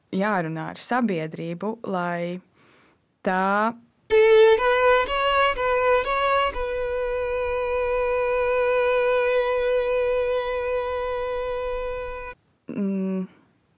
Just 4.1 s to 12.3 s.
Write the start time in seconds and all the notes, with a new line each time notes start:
4.10 A4
4.57 B4
5.07 C#5
5.56 B4
6.04 C#5
6.53 B4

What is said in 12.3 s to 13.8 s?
mm,